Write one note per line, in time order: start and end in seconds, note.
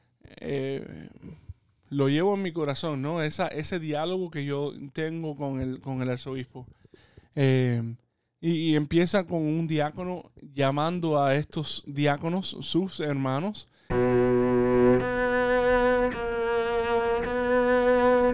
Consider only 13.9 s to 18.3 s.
13.90 15.00 B2
15.00 16.11 B3
16.12 17.23 A#3
17.24 18.34 B3